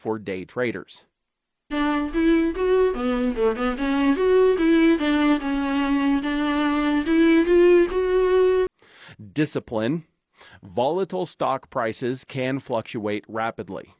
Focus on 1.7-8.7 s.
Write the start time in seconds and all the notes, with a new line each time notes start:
1.70 D4
2.13 E4
2.55 F#4
2.93 B3
3.36 A3
3.55 B3
3.77 C#4
4.15 F#4
4.58 E4
4.98 D4
5.40 C#4
6.22 D4
7.06 E4
7.45 F4
7.90 F#4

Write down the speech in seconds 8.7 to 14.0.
Discipline Volatile stock prices can fluctuate rapidly.